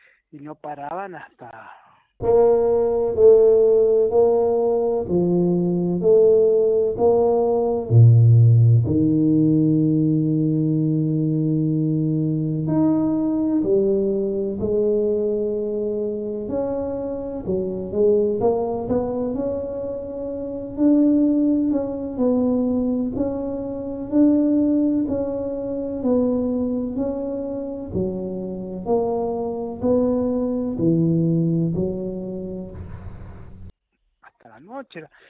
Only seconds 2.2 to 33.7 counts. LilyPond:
\new Staff \with { instrumentName = "tuba" } { \time 4/4 \tempo 4 = 63 ais4 a4 ais4 f4 | a4 ais4 ais,4 dis4~ | dis2. dis'4 | g4 gis2 cis'4 |
fis8 gis8 ais8 b8 cis'4. d'8~ | d'8 cis'8 b4 cis'4 d'4 | cis'4 b4 cis'4 fis4 | ais4 b4 e4 fis4 | }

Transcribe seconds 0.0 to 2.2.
y no paraban hasta